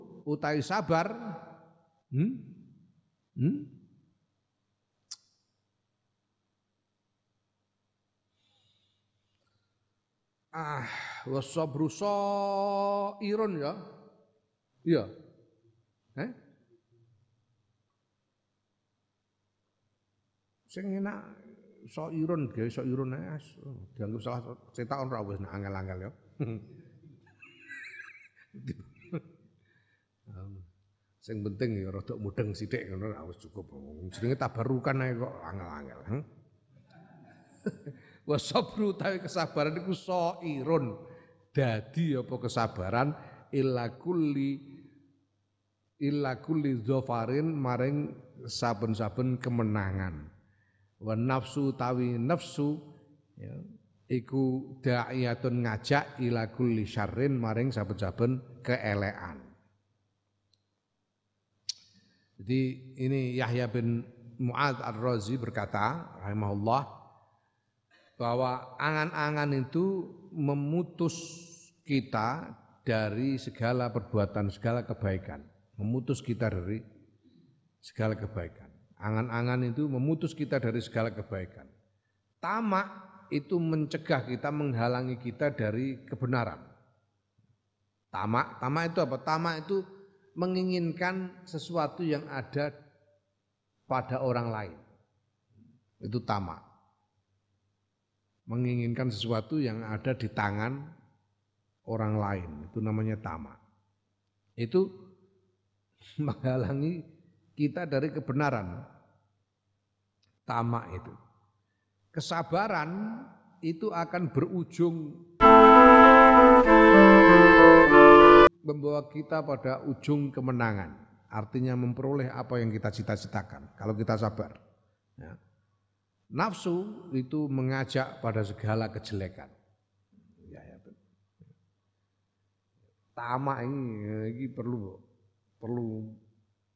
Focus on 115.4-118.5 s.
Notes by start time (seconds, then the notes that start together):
115.40 A3 C4 E4 A4
115.72 B3
116.01 C4
116.33 B3
116.64 A3 E4 A4 C5
116.91 G3
117.26 F3
117.55 E3
117.84 D3 F4 D5
118.19 B4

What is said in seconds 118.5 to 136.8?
membawa kita pada ujung kemenangan. Artinya memperoleh apa yang kita cita-citakan kalau kita sabar. Ya. Nafsu itu mengajak pada segala kejelekan. Ya, ya, tamak ini, ini perlu perlu